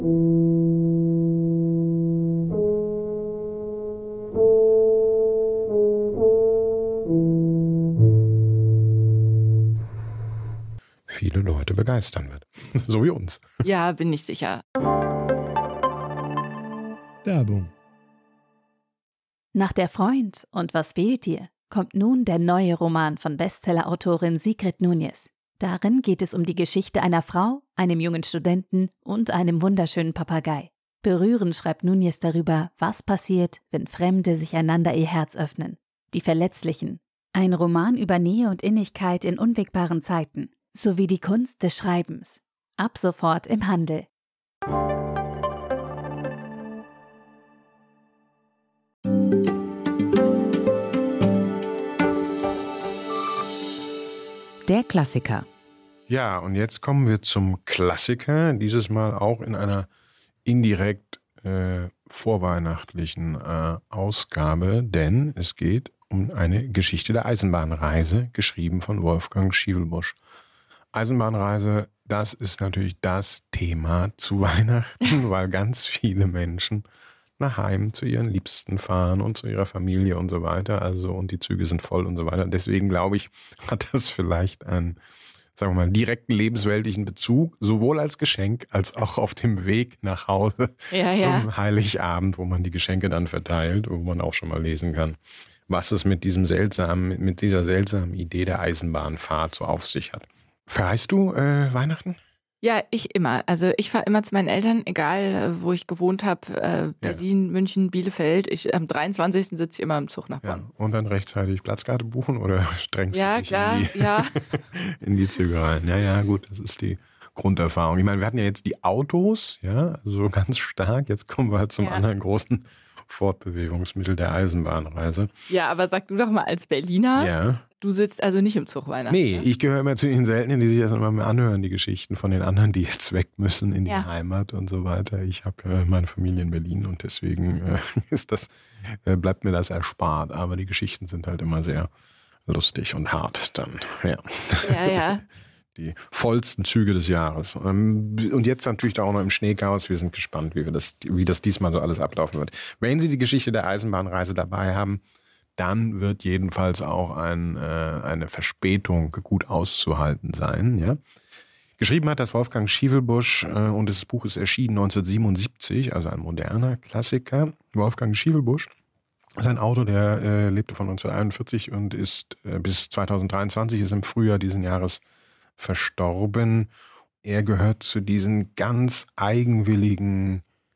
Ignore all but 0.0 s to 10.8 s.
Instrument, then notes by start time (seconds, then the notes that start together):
tuba
0.00 E3
2.51 G#3
4.34 A3
5.68 G#3
6.16 A3
7.05 E3
7.96 A2